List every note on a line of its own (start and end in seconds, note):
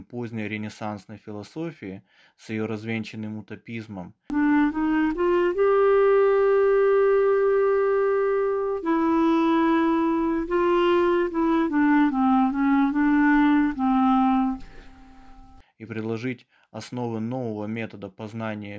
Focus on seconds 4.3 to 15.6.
4.30 4.71 D4
4.71 5.12 D#4
5.14 5.54 F4
5.54 8.82 G4
8.82 10.47 E4
10.47 11.29 F4
11.30 11.69 E4
11.69 12.10 D4
12.10 12.51 C4
12.51 12.91 C#4
12.91 13.73 D4
13.74 14.57 C4